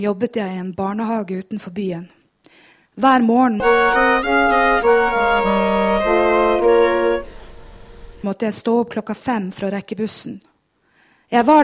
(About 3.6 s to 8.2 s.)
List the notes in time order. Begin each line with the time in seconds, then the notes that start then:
3.60 A#3 A#4 C#5 F#5
3.93 C4 D#5
4.22 C#4 G#4 F5
4.49 C4 D#5
4.81 A#3 A#4 C#5 F#5
5.11 G#3 F5
5.43 G3 D#5
6.00 A3 F4 C5
6.59 A#3 A#4 C#5